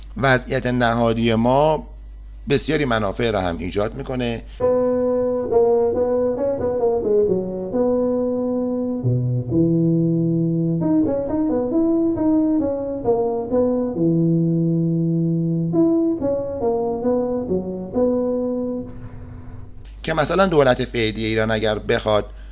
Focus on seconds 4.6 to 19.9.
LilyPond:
\new Staff \with { instrumentName = "tuba" } { \time 4/4 \tempo 4 = 135 b2 ais4 b4 | cis'8 b8 ais8 gis8 fis4 b4~ | b2 b,4 e4~ | e2 dis'8 cis'8 dis'8 b8 |
e'4 dis'4 cis'4 ais4 | b4 e2.~ | e4 e'4 cis'4 ais4 | b4 fis4 b2 | }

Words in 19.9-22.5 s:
که مثلا دولت فعلی ایران اگر بخواد